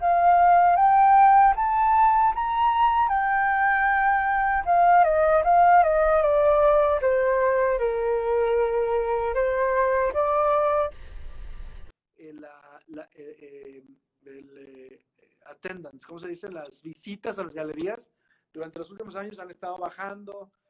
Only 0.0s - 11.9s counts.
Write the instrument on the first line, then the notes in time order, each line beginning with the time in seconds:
flute
0.00 F5
0.76 G5
1.55 A5
2.35 A#5
3.08 G5
4.65 F5
5.04 D#5
5.44 F5
5.83 D#5
6.22 D5
7.01 C5
7.79 A#4
9.34 C5
10.13 D5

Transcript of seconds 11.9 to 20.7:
eh, la, la eh, el eh, attendance, ¿cómo se dice? Las visitas a las galerías durante los últimos años han estado bajando